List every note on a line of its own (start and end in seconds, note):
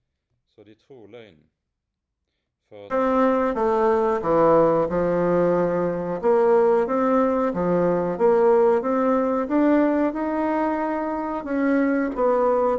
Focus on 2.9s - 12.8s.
2.90 3.54 C4
3.54 4.20 A3
4.22 4.88 E3
4.89 6.21 F3
6.21 6.87 A#3
6.87 7.52 C4
7.53 8.18 F3
8.18 8.81 A#3
8.81 9.47 C4
9.48 10.13 D4
10.13 11.44 D#4
11.44 12.10 C#4
12.15 12.78 B3